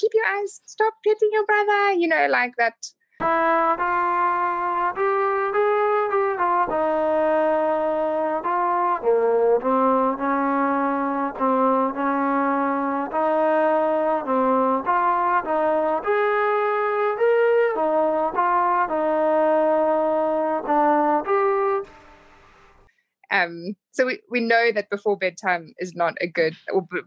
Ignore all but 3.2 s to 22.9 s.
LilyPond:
\new Staff \with { instrumentName = "trombone" } { \time 4/4 \tempo 4 = 103 e'4 f'2 g'4 | gis'4 g'8 f'8 dis'2~ | dis'4 f'4 ais4 c'4 | cis'2 c'4 cis'4~ |
cis'4 dis'2 c'4 | f'4 dis'4 gis'2 | ais'4 dis'4 f'4 dis'4~ | dis'2 d'4 g'4 | }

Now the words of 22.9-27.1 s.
Um, so we, we know that before bedtime is not a good, or